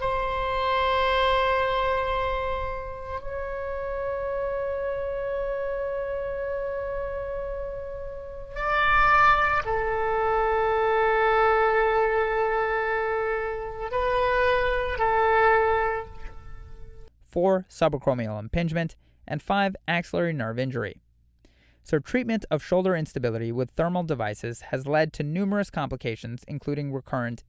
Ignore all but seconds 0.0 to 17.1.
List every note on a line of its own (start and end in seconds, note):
0.00 3.20 C5
3.20 8.55 C#5
8.55 9.62 D5
9.65 13.91 A4
13.91 14.98 B4
14.98 16.05 A4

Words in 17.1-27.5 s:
4. Subacromial impingement, and 5. Axillary nerve injury. So, treatment of shoulder instability with thermal devices has led to numerous complications, including recurrent